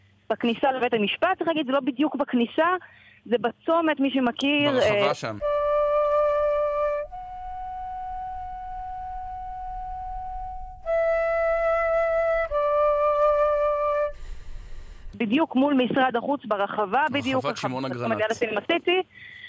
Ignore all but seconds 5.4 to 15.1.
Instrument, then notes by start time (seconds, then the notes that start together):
flute
5.40 D5
7.04 F#5
10.84 E5
12.49 D5